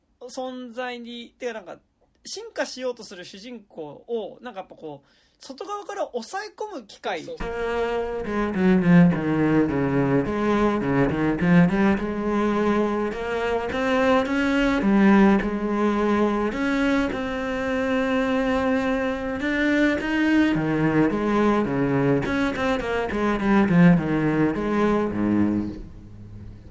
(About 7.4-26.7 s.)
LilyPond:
\new Staff \with { instrumentName = "cello" } { \time 4/4 \tempo 4 = 105 ais4. gis8 fis8 f8 dis4 | cis4 gis4 cis8 dis8 f8 g8 | gis2 ais4 c'4 | cis'4 g4 gis2 |
cis'4 c'2.~ | c'4 d'4 dis'4 dis4 | gis4 cis4 cis'8 c'8 ais8 gis8 | g8 f8 dis4 gis4 gis,4 | }